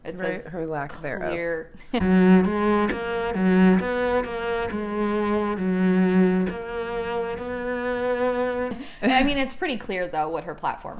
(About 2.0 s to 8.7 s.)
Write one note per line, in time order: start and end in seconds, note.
2.00 2.44 F#3
2.44 2.89 G#3
2.91 3.34 A#3
3.34 3.79 F#3
3.80 4.24 B3
4.24 4.69 A#3
4.71 5.57 G#3
5.57 6.46 F#3
6.49 7.38 A#3
7.38 8.71 B3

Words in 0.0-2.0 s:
It Right, says her lack thereof.